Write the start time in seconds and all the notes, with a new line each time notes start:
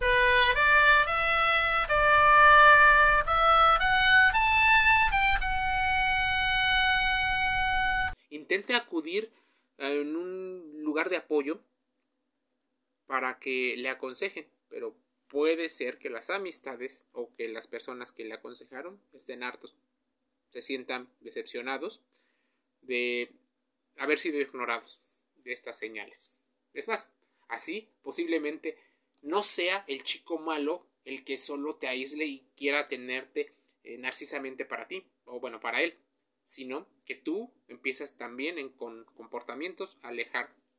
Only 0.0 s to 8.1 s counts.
0.01 B4
0.54 D5
1.06 E5
1.88 D5
3.26 E5
3.79 F#5
4.33 A5
5.11 G5
5.41 F#5